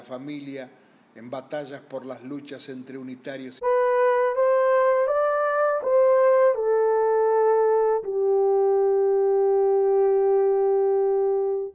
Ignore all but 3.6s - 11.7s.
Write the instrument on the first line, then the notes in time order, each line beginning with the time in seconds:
horn
3.61 B4
4.35 C5
5.07 D5
5.83 C5
6.55 A4
8.03 G4